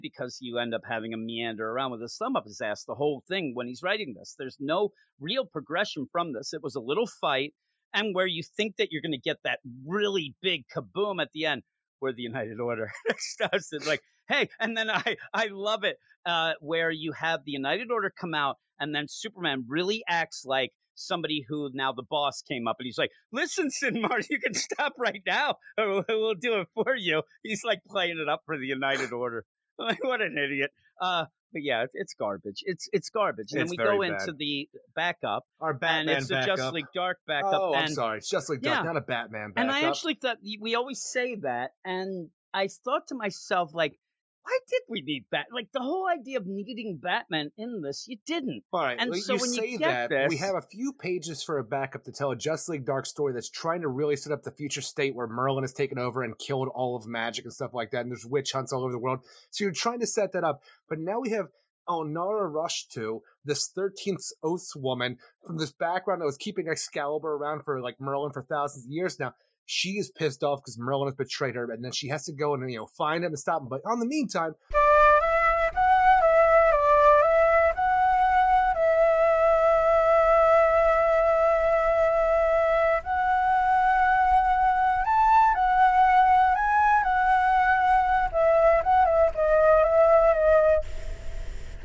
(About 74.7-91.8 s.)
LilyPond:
\new Staff \with { instrumentName = "flute" } { \time 4/4 \tempo 4 = 119 d''4 e''4 fis''4 e''4 | d''4 e''4 fis''2 | e''1~ | e''1~ |
e''8 fis''2.~ fis''8~ | fis''8 a''4 fis''2 gis''8~ | gis''8 fis''2~ fis''8 e''4 | fis''8 e''8 dis''4 e''4 dis''4 | }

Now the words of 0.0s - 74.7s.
Because you end up having him meander around with his thumb up his ass the whole thing when he's writing this. There's no real progression from this. It was a little fight, and where you think that you're going to get that really big kaboom at the end, where the United Order starts it like, hey, and then I I love it uh, where you have the United Order come out, and then Superman really acts like somebody who now the boss came up and he's like, listen, Synmar, you can stop right now, or we'll do it for you. He's like playing it up for the United Order. Like, what an idiot. Uh, but yeah, it's, it's garbage. It's it's garbage. And It's then we go very into the backup, Our and Batman it's the backup. Just League Dark backup. oh, and I'm sorry. It's just like Yeah. not a Batman backup. and I actually thought we always say that, and I thought to myself, like, why did we need Bat? Like the whole idea of needing Batman in this, you didn't. All right, And well, so you when you say get that we have a few pages for a backup to tell a Just League Dark story that's trying to really set up the future state where Merlin has taken over and killed all of magic and stuff like that, and there's witch hunts all over the world. So you're trying to set that up, but now we have Elnara Roshtu this 13th Oaths woman from this background that was keeping Excalibur around for like Merlin for thousands of years now. She is pissed off because Merlin has betrayed her, and then she has to go and you know find him and stop him. But on the meantime,